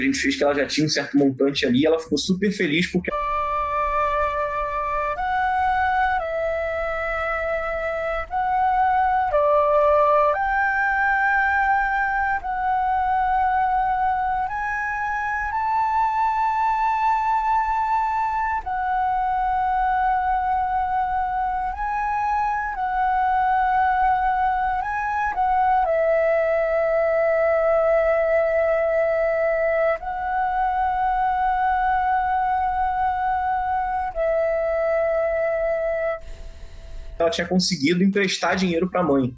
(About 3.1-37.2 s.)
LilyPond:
\new Staff \with { instrumentName = "flute" } { \time 4/4 \tempo 4 = 58 d''2 fis''4 e''4~ | e''4 fis''4 d''4 g''4~ | g''4 fis''2 gis''4 | a''2. fis''4~ |
fis''2 gis''4 fis''4~ | fis''4 gis''8 fis''8 e''2~ | e''2 fis''2~ | fis''2 e''2 | }